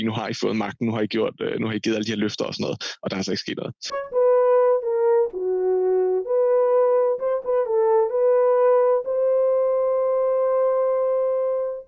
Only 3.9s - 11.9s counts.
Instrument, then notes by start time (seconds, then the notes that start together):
horn
3.90 C#5
4.12 B4
4.82 A#4
5.33 F#4
6.25 B4
7.19 C5
7.44 B4
7.65 A4
8.10 B4
9.05 C5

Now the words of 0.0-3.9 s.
Nu har I fået magten, nu har I, gjort, øh, nu har I givet alle de her løfter og sådan noget, og der er altså ikke sket noget.